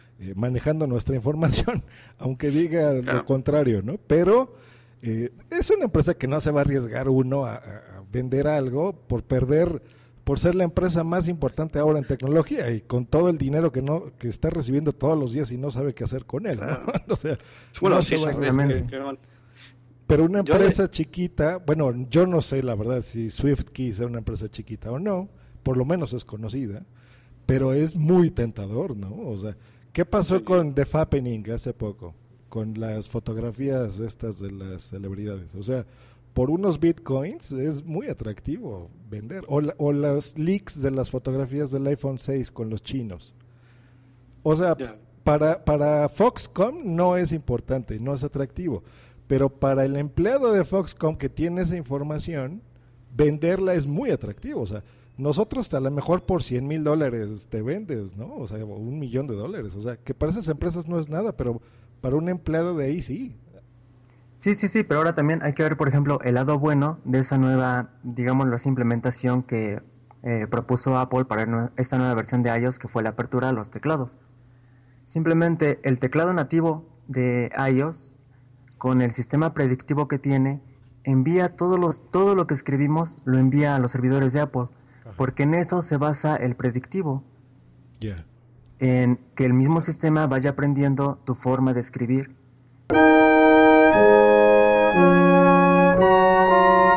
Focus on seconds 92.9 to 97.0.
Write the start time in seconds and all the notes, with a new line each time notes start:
92.90 D#4 A#4 G5
93.92 G#3 C5 G#5
94.93 F3 C#4 C#5
95.96 F#3 F#4 A#5
96.49 F4